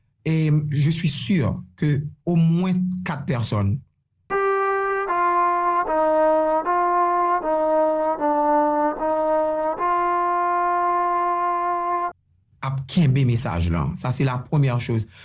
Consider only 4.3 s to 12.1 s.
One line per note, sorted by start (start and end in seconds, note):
4.30 5.08 G4
5.08 5.85 F4
5.87 6.64 D#4
6.64 7.42 F4
7.42 8.18 D#4
8.18 8.96 D4
8.99 9.77 D#4
9.78 12.12 F4